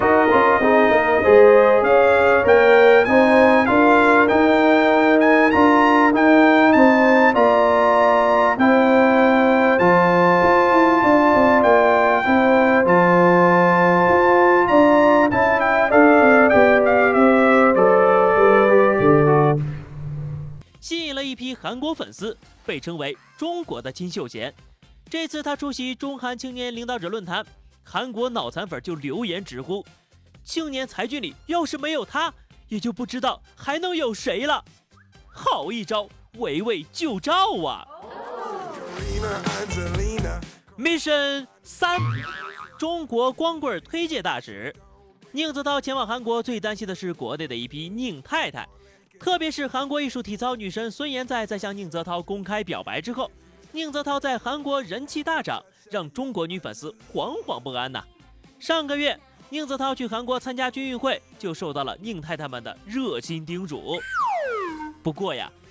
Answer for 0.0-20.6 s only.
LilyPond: <<
  \new Staff \with { instrumentName = "trumpet" } { \time 4/4 \tempo 4 = 98 dis''2. f''4 | g''4 gis''4 f''4 g''4~ | g''8 gis''8 ais''4 g''4 a''4 | ais''2 g''2 |
a''2. g''4~ | g''4 a''2. | ais''4 a''8 g''8 f''4 g''8 f''8 | e''4 d''2. | }
  \new Staff \with { instrumentName = "horn" } { \time 4/4 ais'4 gis'8 ais'8 c''4 cis''4~ | cis''4 c''4 ais'2~ | ais'2. c''4 | d''2 c''2~ |
c''2 d''2 | c''1 | d''4 e''4 d''2 | c''2 b'4 a'4 | }
  \new Staff \with { instrumentName = "trombone" } { \time 4/4 fis'8 f'8 dis'4 gis'2 | ais'4 dis'4 f'4 dis'4~ | dis'4 f'4 dis'2 | f'2 e'2 |
f'1 | e'4 f'2.~ | f'4 e'4 a'4 g'4~ | g'4 a'4. g'4 fis'8 | }
  \new Staff \with { instrumentName = "tuba" } { \time 4/4 dis'8 cis'8 c'8 ais8 gis4 cis'4 | ais4 c'4 d'4 dis'4~ | dis'4 d'4 dis'4 c'4 | ais2 c'2 |
f4 f'8 e'8 d'8 c'8 ais4 | c'4 f2 f'4 | d'4 cis'4 d'8 c'8 b4 | c'4 fis4 g4 d4 | }
>>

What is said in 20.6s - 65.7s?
吸引了一批韩国粉丝，被称为中国的金秀贤。这次他出席中韩青年领导者论坛，韩国脑残粉就留言直呼：“青年才俊里要是没有他，也就不知道还能有谁了。”好一招围魏救赵啊！Mission 三，中国光棍推介大使宁泽涛前往韩国，最担心的是国内的一批宁太太，特别是韩国艺术体操女神孙妍在在向宁泽涛公开表白之后。宁泽涛在韩国人气大涨，让中国女粉丝惶惶不安呐。上个月，宁泽涛去韩国参加军运会，就受到了宁太太们的热心叮嘱。不过呀，